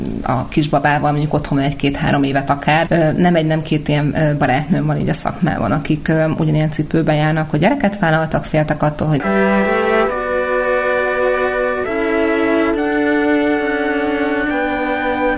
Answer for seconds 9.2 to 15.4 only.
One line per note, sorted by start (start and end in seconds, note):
9.20 9.65 G3
9.20 10.08 G4
9.20 11.83 B4
9.20 10.09 E5
9.65 10.07 A3
10.07 11.83 B3
10.07 11.86 F#4
10.07 11.84 D5
11.83 12.73 C#4
11.83 12.74 E4
11.83 14.48 A4
11.83 12.72 E5
12.73 13.59 D4
12.73 15.37 D4
12.73 14.49 F#5
13.59 14.47 C#4
14.49 15.37 B3
14.49 15.37 B4
14.49 15.37 G5